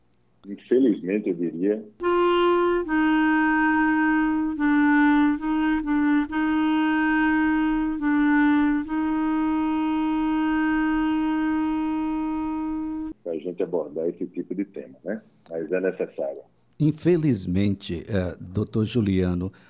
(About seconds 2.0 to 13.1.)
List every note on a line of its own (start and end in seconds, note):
2.00 2.85 F4
2.85 4.56 D#4
4.56 5.38 D4
5.38 5.81 D#4
5.83 6.25 D4
6.29 7.98 D#4
7.98 8.84 D4
8.85 13.12 D#4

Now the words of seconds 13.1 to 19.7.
para a gente abordar esse tipo de tema, né? Mas é necessário. Infelizmente, é, doutor Juliano,